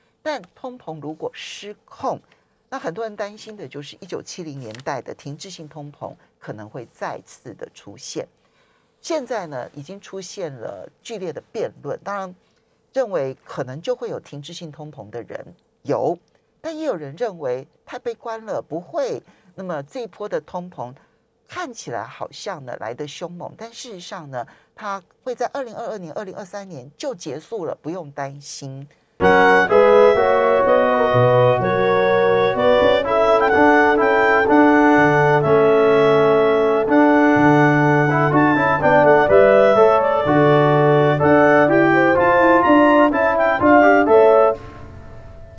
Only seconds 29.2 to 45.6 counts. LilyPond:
<<
  \new Staff \with { instrumentName = "clarinet" } { \time 4/4 \tempo 4 = 125 fis''4 e''2 dis''4~ | dis''4 cis''2 d''4 | e''8. g''16 fis''4 g''4 fis''4~ | fis''4 e''2. |
fis''2. a''4 | g''8 fis''8 e''4. d''4.~ | d''4 fis''4 g''4 a''4 | ais''4 a''8 g''8 f''4 e''4 | }
  \new Staff \with { instrumentName = "horn" } { \time 4/4 ais'4 b'4 cis''4. b'16 ais'16 | b'4 ais'2 b'4 | a'1~ | a'1~ |
a'1 | d''2 cis''4 a'4~ | a'4 d''4. c''4. | d''4 e''4 d''4 cis''4 | }
  \new Staff \with { instrumentName = "trombone" } { \time 4/4 cis'4 gis'4 fis'2~ | fis'1 | e'4 d'4 e'4 d'4~ | d'4 cis'2. |
d'2~ d'8 e'8 fis'8 e'8 | d'4 b'4 a'4 fis'4~ | fis'4 a'4 g'4 f'4~ | f'4 e'4 f'8 g'8 a'4 | }
  \new Staff \with { instrumentName = "tuba" } { \time 4/4 fis4 gis4 ais4 b4 | b,4 fis2 b8 cis'8~ | cis'4 d'4 cis'4 d'4 | d4 a2. |
d'4 d2 d'8 cis'8 | b8 a8 g4 a4 d4~ | d4 d'4 e'4 f'8 e'8 | d'4 cis'4 d'4 a4 | }
>>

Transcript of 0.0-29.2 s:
但通膨如果失控，那很多人担心的就是一九七零年代的停滞性通膨可能会再次的出现。现在呢，已经出现了剧烈的辩论。当然，认为可能就会有停滞性通膨的人有。但也有人认为太悲观了，不会。那么这一波的通膨看起来好像呢来得凶猛，但事实上呢，它会在二零二二年、二零二三年就结束了，不用担心。